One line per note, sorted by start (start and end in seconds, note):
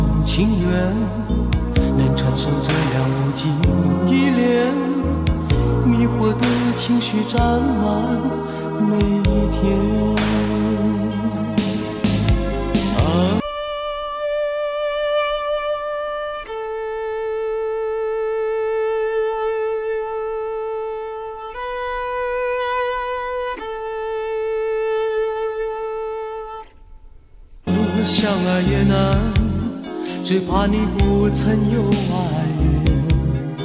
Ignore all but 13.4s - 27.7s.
13.40 16.45 D5
16.46 21.54 A4
21.54 23.57 B4
23.58 26.63 A4